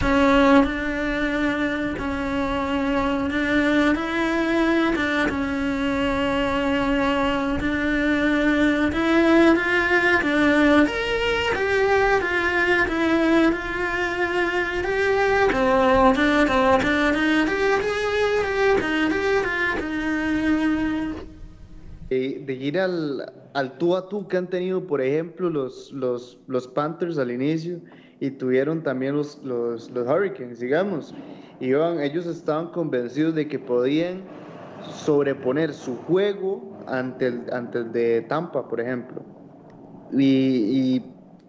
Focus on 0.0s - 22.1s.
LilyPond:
\new Staff \with { instrumentName = "cello" } { \time 4/4 \tempo 4 = 91 cis'4 d'2 cis'4~ | cis'4 d'4 e'4. d'8 | cis'2.~ cis'8 d'8~ | d'4. e'4 f'4 d'8~ |
d'8 ais'4 g'4 f'4 e'8~ | e'8 f'2 g'4 c'8~ | c'8 d'8 c'8 d'8 dis'8 g'8 gis'4 | g'8 dis'8 g'8 f'8 dis'2 | }